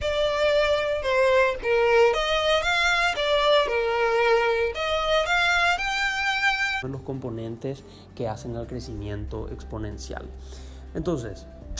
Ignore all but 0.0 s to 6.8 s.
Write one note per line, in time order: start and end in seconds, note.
0.01 1.02 D5
1.02 1.55 C5
1.63 2.13 A#4
2.13 2.62 D#5
2.62 3.15 F5
3.16 3.67 D5
3.67 4.72 A#4
4.74 5.26 D#5
5.26 5.78 F5
5.78 6.83 G5